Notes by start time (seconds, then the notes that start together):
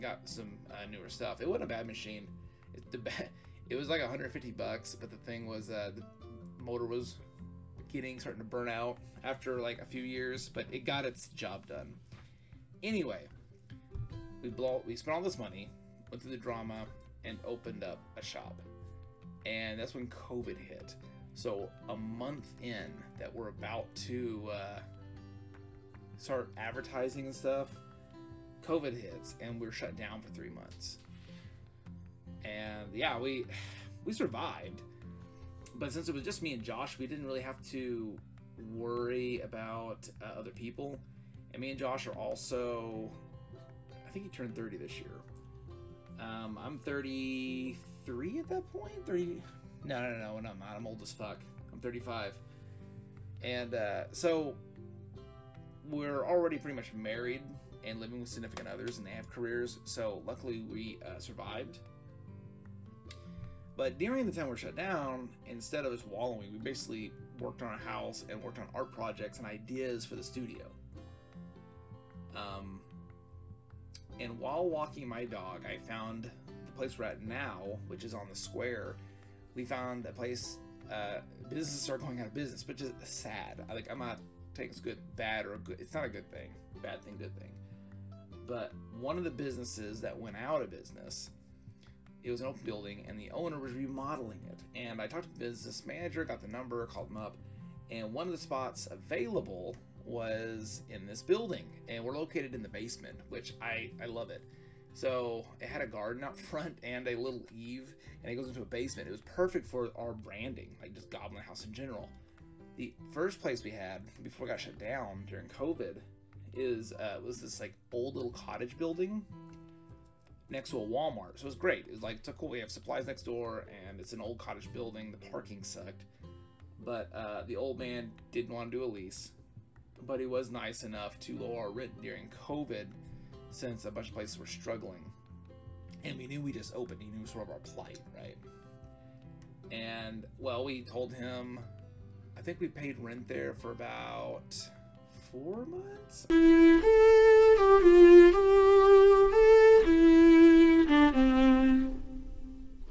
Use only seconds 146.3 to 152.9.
146.30 E4
146.82 A4
147.57 G4
147.82 F4
148.32 G4
149.32 A4
149.85 E4
150.87 D4
151.13 C4